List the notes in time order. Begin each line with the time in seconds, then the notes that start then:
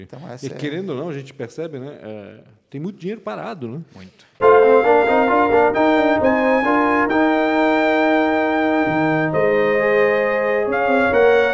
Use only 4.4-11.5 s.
4.40 A3 F4 C5 F5
4.62 C4
4.83 A#3 D4 A#4
5.07 C4 D#4
5.27 D4 F4
5.50 A#3 D4
5.73 D#4 G5
5.95 D4
6.20 C4 C5 G#5
6.62 D4 F4 A#4
7.06 D#4 G5
8.86 D#3
9.31 G#3 C5 D#5
9.78 G#4
10.65 C#4 C#5
10.71 F5
10.87 C4
11.12 A#3 A#4 F#5